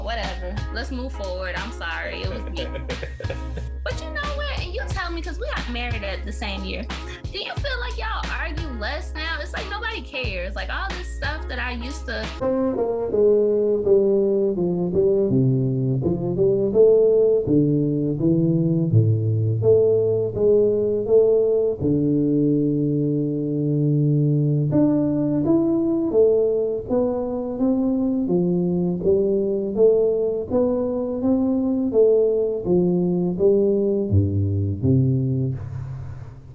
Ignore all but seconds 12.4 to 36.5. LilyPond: \new Staff \with { instrumentName = "tuba" } { \time 4/4 \tempo 4 = 83 c'8 ais8 gis4 g4 f8 g8 | c4 f8 g8 a4 d4 | e4 a,4 a4 gis4 | a4 d2.~ |
d4 d'4 e'4 a4 | b4 c'4 f4 g4 | a4 b4 c'4 a4 | f4 g4 g,4 c4 | }